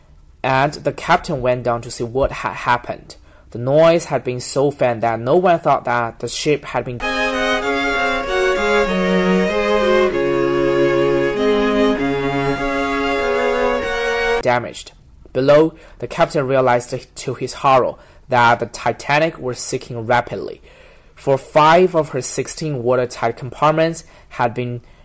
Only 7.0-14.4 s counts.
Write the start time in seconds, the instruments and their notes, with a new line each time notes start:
7.00 cello C4, viola G#4, violin D#5 G#5
7.33 violin F#5
7.61 cello C#4, violin C#5 F5
7.96 cello C4
8.23 cello A#3, viola F#4, violin F#5
8.55 cello G#3, viola G#4, violin F5
8.86 cello F#3, viola A#4, violin D#5
9.47 cello G#3, viola G#4, violin C5
9.81 viola F#4
10.10 cello C#3, viola F4, violin G#4 C#5
11.33 cello G#3, viola C4, violin D#5
11.97 cello C#3, viola C#4, violin F5
12.56 cello C#4, viola G#4, violin C#5
13.19 cello B3
13.79 cello A#3, viola A#4, violin F#5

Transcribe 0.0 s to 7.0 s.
and the captain went down to see what had happened. The noise had been so faint that no one thought that the ship had been